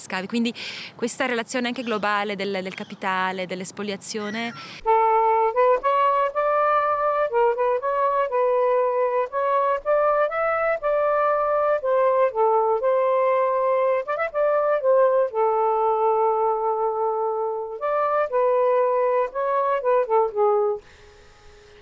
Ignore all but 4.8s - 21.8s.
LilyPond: \new Staff \with { instrumentName = "saxophone" } { \time 4/4 \tempo 4 = 120 a'4. b'8 cis''4 d''4~ | d''4 ais'8 b'8 cis''4 b'4~ | b'4 cis''4 d''4 e''4 | d''2 c''4 a'4 |
c''2~ c''8 d''16 e''16 d''4 | c''4 a'2.~ | a'2 d''4 b'4~ | b'4 cis''4 b'8 a'8 gis'4 | }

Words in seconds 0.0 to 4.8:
scavi. Quindi questa relazione anche globale del, del capitale, dell'espoliazione